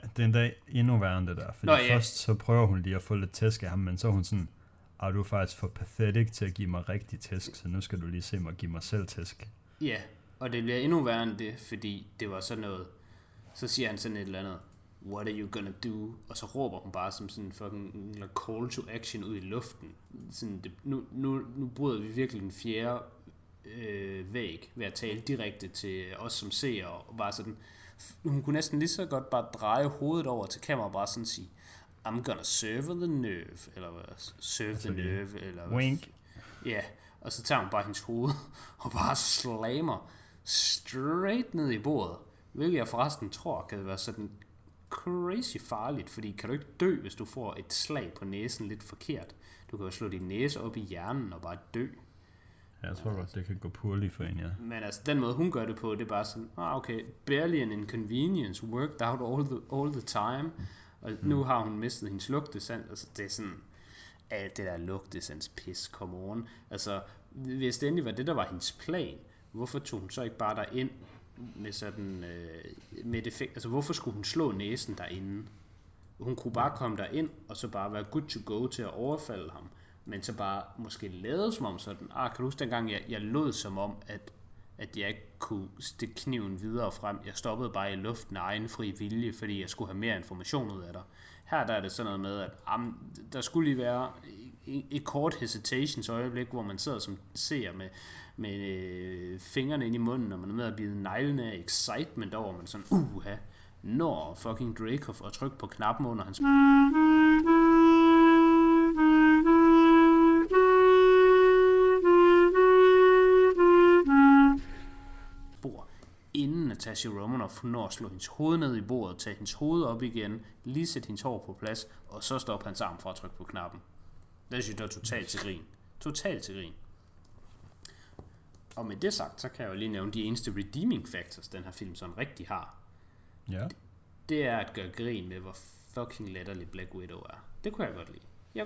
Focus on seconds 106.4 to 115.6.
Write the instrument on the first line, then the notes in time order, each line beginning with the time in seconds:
clarinet
106.40 C#4
106.90 D#4
107.43 E4
108.93 D#4
109.42 E4
110.50 F#4
112.01 F4
112.51 F#4
113.55 F4
114.03 C#4